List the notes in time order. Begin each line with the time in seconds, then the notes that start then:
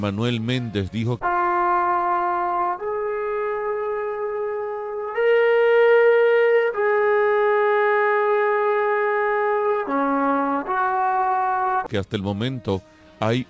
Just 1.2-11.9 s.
1.22 F4
2.78 G#4
5.15 A#4
6.73 G#4
9.86 C#4
10.66 F#4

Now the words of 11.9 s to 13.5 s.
que hasta el momento hay